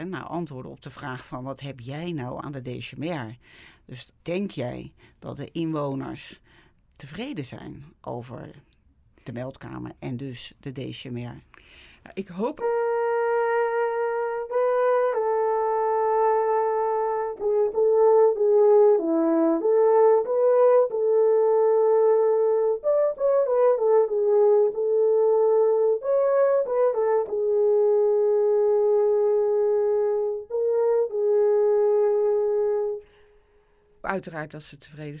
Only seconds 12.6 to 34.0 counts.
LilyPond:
\new Staff \with { instrumentName = "horn" } { \time 4/4 \tempo 4 = 94 ais'2. b'4 | a'2.~ a'8 gis'8 | a'4 gis'4 e'4 a'4 | b'4 a'2. |
d''8 cis''8 b'8 a'8 gis'4 a'4~ | a'4 cis''4 b'8 a'8 gis'4~ | gis'1 | ais'4 gis'2. | }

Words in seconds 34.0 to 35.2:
uiteraard dat ze tevreden